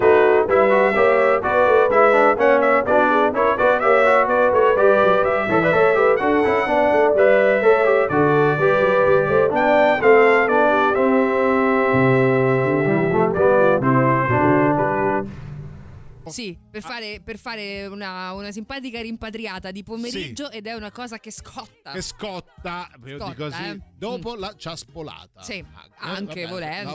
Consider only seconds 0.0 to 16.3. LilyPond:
<<
  \new Staff \with { instrumentName = "trumpet" } { \time 4/4 \tempo 4 = 126 b'4 e''2 d''4 | e''4 fis''8 e''8 d''4 cis''8 d''8 | e''4 d''8 cis''8 d''4 e''4~ | e''4 fis''2 e''4~ |
e''4 d''2. | g''4 f''4 d''4 e''4~ | e''1 | d''4 c''2 b'4 | }
  \new Staff \with { instrumentName = "horn" } { \time 4/4 fis'4 b'4 cis''4 b'4~ | b'4 cis''4 fis'8 gis'8 ais'8 b'8 | cis''4 b'2~ b'8 cis''16 d''16 | cis''8 b'8 a'4 d''2 |
cis''4 a'4 b'4. c''8 | d''4 a'4. g'4.~ | g'1~ | g'8 f'8 e'4 fis'4 g'4 | }
  \new Staff \with { instrumentName = "trombone" } { \time 4/4 dis'4 e'8 fis'8 g'4 fis'4 | e'8 d'8 cis'4 d'4 e'8 fis'8 | g'8 fis'4. g'4. a'16 b'16 | a'8 g'8 fis'8 e'8 d'4 b'4 |
a'8 g'8 fis'4 g'2 | d'4 c'4 d'4 c'4~ | c'2. g8 a8 | b4 c'4 d'2 | }
  \new Staff \with { instrumentName = "tuba" } { \time 4/4 a4 g4 ais4 b8 a8 | gis4 ais4 b4 cis'8 b8 | ais4 b8 a8 g8 fis8 g8 e8 | a4 d'8 cis'8 b8 a8 g4 |
a4 d4 g8 fis8 g8 a8 | b4 a4 b4 c'4~ | c'4 c4. d8 e8 f8 | g4 c4 b,16 d8. g4 | }
>>